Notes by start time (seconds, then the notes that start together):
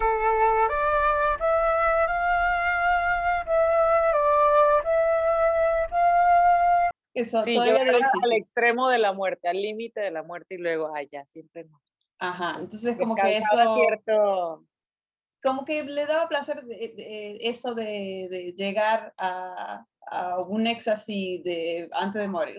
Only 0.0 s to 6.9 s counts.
0.00 A4
0.68 D5
1.39 E5
2.07 F5
3.45 E5
4.12 D5
4.84 E5
5.90 F5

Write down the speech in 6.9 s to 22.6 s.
Eso Sí, todavía al extremo de la muerte, al límite de la muerte y luego, ya, siempre no. Ajá, entonces como que eso... cierto... como que le daba placer de- de- eso de, de llegar a, a un éxtasis de, antes de morir.